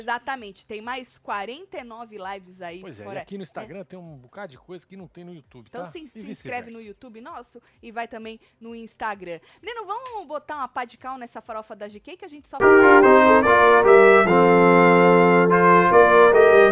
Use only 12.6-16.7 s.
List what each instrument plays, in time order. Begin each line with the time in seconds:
12.60 tuba D#4, trombone G4, horn G4, trumpet A#4
12.82 tuba D4, trombone F4
13.02 tuba C4, trombone D#4, trumpet C5
13.25 horn A4
13.42 tuba A#3, trombone F4, horn A#4, trumpet D5
13.84 tuba G3, trombone G4, trumpet E5
14.24 tuba F3, trombone C4, horn A4, trumpet F5
15.49 trombone F4, trumpet C5
15.91 tuba A#3, horn A#4, trumpet D5
16.31 tuba A3, trombone G4, trumpet D#5
16.51 tuba G3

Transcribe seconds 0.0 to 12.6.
Exatamente, tem mais 49 lives aí. Pois é, e fora- aqui no Instagram tem um bocado de coisa que não tem no YouTube, Então tá? se, E se inscreve no. YouTube nosso e vai também no Instagram. Menino, vamos botar uma pá de cal nessa farofa da GK, que a gente só